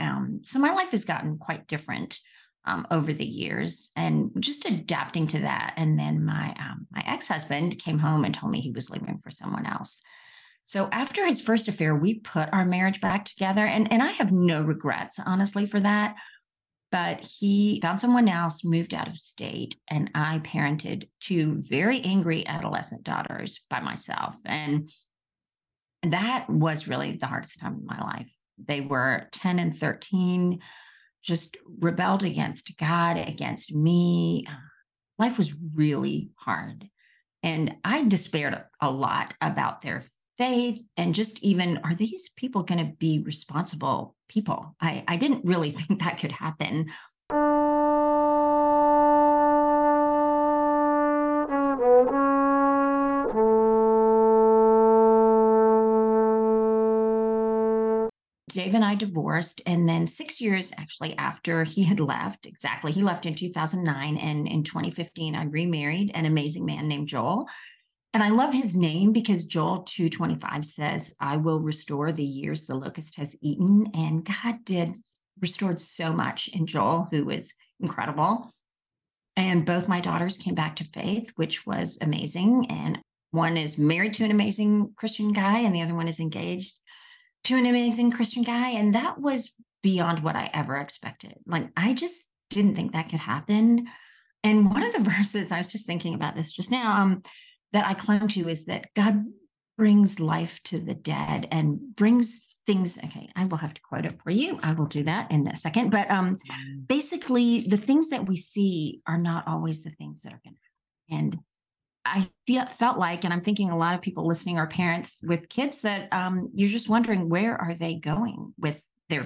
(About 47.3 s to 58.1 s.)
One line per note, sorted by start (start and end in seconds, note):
47.30 51.48 D4
51.48 51.77 C#4
51.77 52.07 B3
52.08 53.28 C#4
53.32 58.09 A3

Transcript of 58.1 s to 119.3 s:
Dave and i divorced and then six years actually after he had left exactly he left in 2009 and in 2015 i remarried an amazing man named joel. And i love his name because joel 225 says i will restore the years the locust has eaten. And god did restored so much in joel who was incredible and both my daughters came back to faith, which was amazing. And one is married to an amazing Christian guy, and the other one is engaged to an amazing Christian guy. And that was beyond what I ever expected. Like, I just didn't think that could happen. And one of the verses, I was just thinking about this just now, um, that I clung to is that God brings life to the dead and brings things okay i will have to quote it for you i will do that in a second but um mm. basically the things that we see are not always the things that are going to and i feel, felt like and i'm thinking a lot of people listening are parents with kids that um you're just wondering where are they going with their oh.